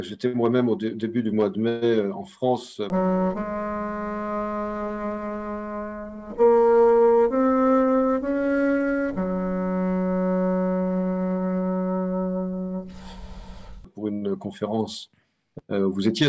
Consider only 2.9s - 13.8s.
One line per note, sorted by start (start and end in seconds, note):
2.90 3.34 F#3
3.34 6.34 G#3
6.37 7.29 A#3
7.29 8.21 C4
8.21 9.13 C#4
9.16 12.85 F#3